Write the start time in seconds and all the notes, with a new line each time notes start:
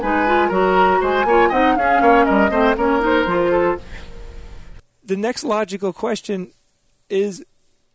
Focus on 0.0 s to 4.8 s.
0.00 G#3 D#4 B4 G#5
0.26 F4
0.48 F#3 F#4 A#4 A#5
1.00 G#3 C5 G#5
1.24 A#3 F4 C#5
1.49 C4 D#4 D#5 F#5
1.76 C#4 G#4 F5
2.00 A#3 C#5
2.25 G3 A#4 D#5
2.50 A3 C4 C5
2.76 A#3 C#4 A#4 C#5
2.99 D#4 C5
3.26 F3 F4
3.51 A4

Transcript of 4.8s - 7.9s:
the next logical question is